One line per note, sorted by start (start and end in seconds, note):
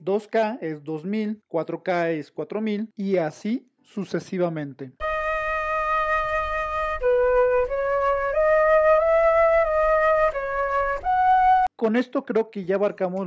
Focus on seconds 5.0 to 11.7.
5.00 7.00 D#5
7.00 7.67 B4
7.68 8.33 C#5
8.33 8.99 D#5
8.99 9.64 E5
9.64 10.31 D#5
10.32 10.99 C#5
11.02 11.67 F#5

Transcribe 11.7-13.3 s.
Con esto creo que ya abarcamos